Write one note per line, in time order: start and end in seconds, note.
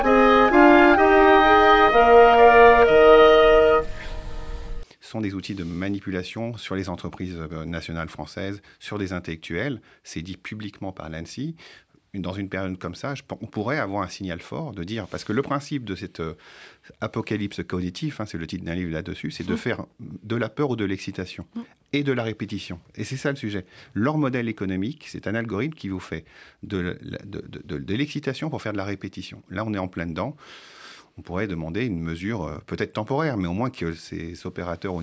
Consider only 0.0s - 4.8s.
0.00 0.50 C4
0.00 0.49 G#4
0.00 0.51 D#5
0.00 0.95 G#5
0.49 0.97 D4
0.49 0.96 F4
0.49 0.97 F5
0.95 1.92 D#4
0.95 1.43 G4
0.95 2.37 D#5
0.95 1.90 G5
1.44 1.92 G#4
1.92 2.87 A#3
1.92 3.83 A#4
1.92 2.85 F5
2.37 2.85 D5
2.85 3.83 D#3
2.85 3.80 D#5
2.85 3.82 D#5